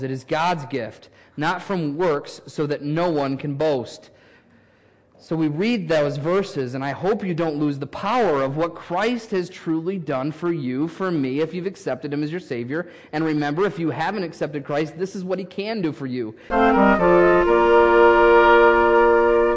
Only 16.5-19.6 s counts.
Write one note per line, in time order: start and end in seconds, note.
16.50 16.74 A3
16.50 16.98 C4
16.50 16.72 C5
16.50 16.74 F5
16.72 16.97 G3
16.72 16.96 A#4
16.72 16.99 D#5
16.97 17.45 F3
16.97 19.56 F4
16.97 17.45 A4
16.97 17.19 D5
17.19 17.43 D#5
17.46 19.56 A#3
17.46 19.56 A#4
17.46 19.56 D5